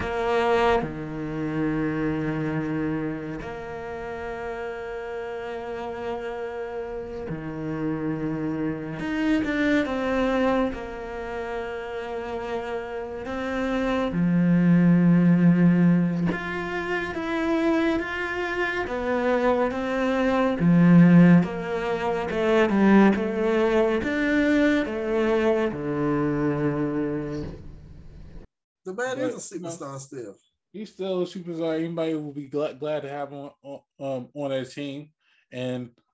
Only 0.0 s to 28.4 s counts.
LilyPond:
\new Staff \with { instrumentName = "cello" } { \time 4/4 \tempo 4 = 70 ais4 dis2. | ais1~ | ais8 dis2 dis'8 d'8 c'8~ | c'8 ais2. c'8~ |
c'8 f2~ f8 f'4 | e'4 f'4 b4 c'4 | f4 ais4 a8 g8 a4 | d'4 a4 d2 | }